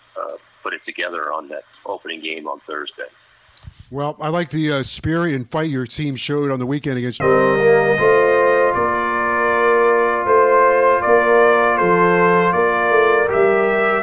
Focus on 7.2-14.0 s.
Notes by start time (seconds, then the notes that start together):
7.20 G3 C4 A#4 D#5
7.59 A#3
7.98 A3 F4 C5
8.74 A#3 A#4 D5
10.25 A3 C5
11.01 A#3 A#4 D5
11.77 F3 A4 C5
12.52 A#3 A#4 D5
12.90 A3
13.28 G3 G4 E5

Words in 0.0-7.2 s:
uh, put it together on that opening game on Thursday. Well, I like the uh, spirit and fight your team showed on the weekend against